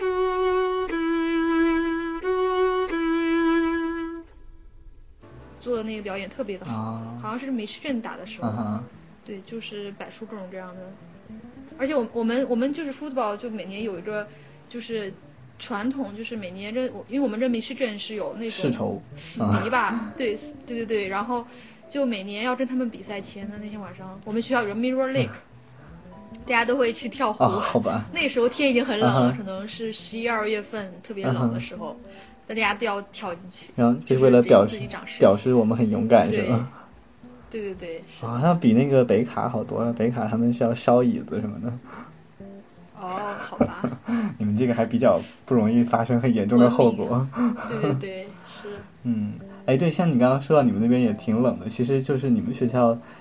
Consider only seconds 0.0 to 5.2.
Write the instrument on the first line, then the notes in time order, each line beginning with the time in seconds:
violin
0.00 F#4
0.90 E4
2.22 F#4
2.90 E4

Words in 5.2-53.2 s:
做的那个表演特别的好，好像是美式阵打的时候，对，就是摆出各种各样的。而且我我们我们就是 football 就每年有一个 就是传统，就是每年这因为我们这美式阵是有那种死敌吧，对对对对，然后 就每年要跟他们比赛前的那天晚上，我们学校有个 mirror lake，大家都会去跳湖，好吧， 那时候天已经很冷了，可能是十一二月份特别冷的时候。大家都要跳进去，然后就是为了表示表示我们很勇敢，是吗？对对对。好像比那个北卡好多了，北卡他们是要烧椅子什么的。哦，好吧。你们这个还比较不容易发生很严重的后果。对对对，是。嗯，哎，对，像你刚刚说到你们那边也挺冷的，其实就是你们学校